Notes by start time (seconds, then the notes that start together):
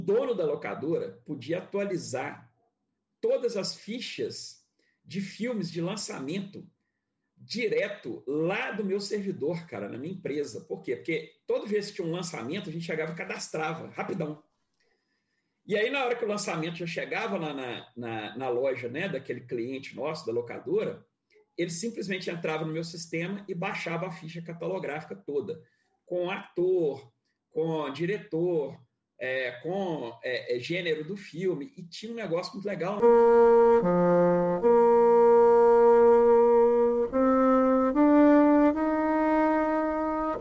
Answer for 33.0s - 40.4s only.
33.00 A#3
33.81 F3
34.61 A#3
37.11 C4
37.93 D4
38.74 D#4